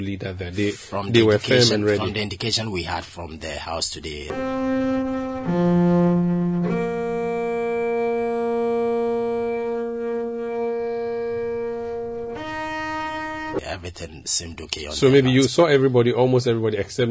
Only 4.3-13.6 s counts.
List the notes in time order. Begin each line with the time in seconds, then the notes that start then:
4.30 C4
5.46 F3
6.68 A#3
12.36 D#4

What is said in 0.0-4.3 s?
leader there. They, from they the were firm and ready. From the indication we had from the house today,